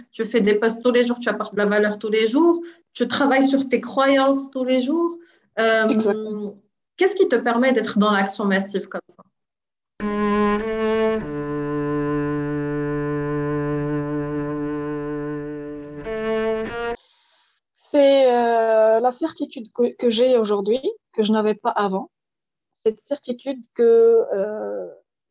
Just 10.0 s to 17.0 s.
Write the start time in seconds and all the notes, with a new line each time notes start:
10.00 G#3
10.60 A3
11.21 D3
16.04 A3
16.69 A#3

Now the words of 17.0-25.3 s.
C'est euh, la certitude que, que j'ai aujourd'hui, que je n'avais pas avant. Cette certitude que euh,